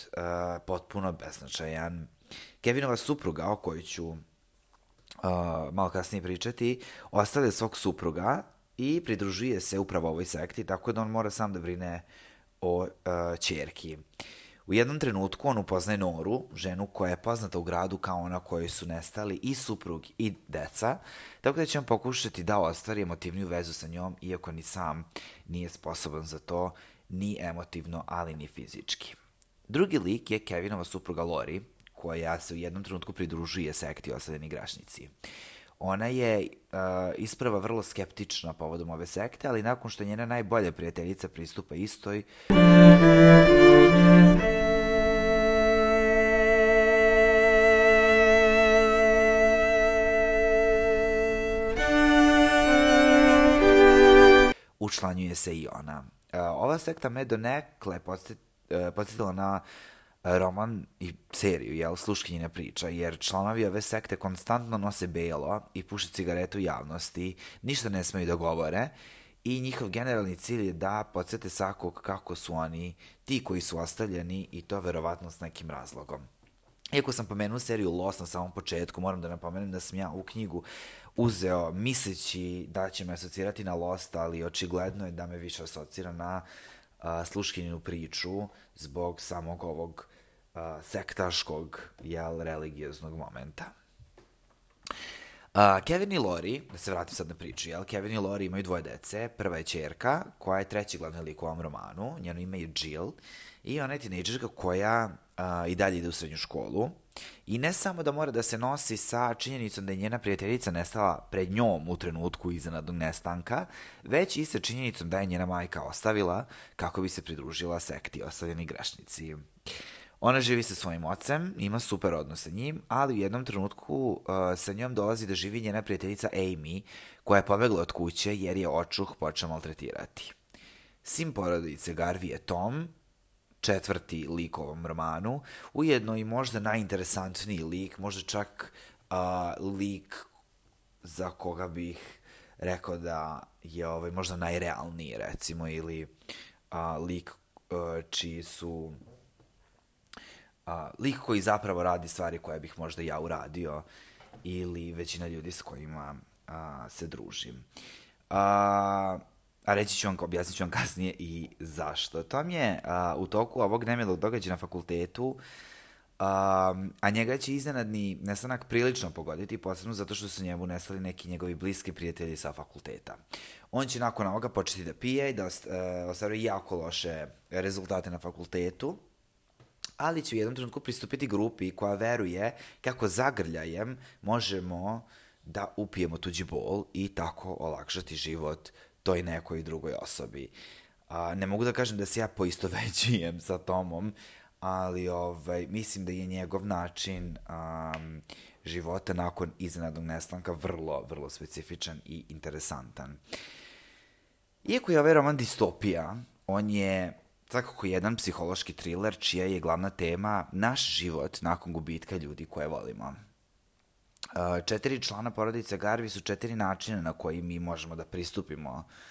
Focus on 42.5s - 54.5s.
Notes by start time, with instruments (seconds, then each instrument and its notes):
42.50 cello F3, viola D4, violin A4 D5
42.99 cello E3, viola E4
43.46 cello D3, viola F4
43.90 cello F3, viola D4
44.38 cello A3, viola C#4, violin E5
51.75 cello D4, viola D4, violin F#5
52.66 cello C4
53.59 cello B3, violin G4 G5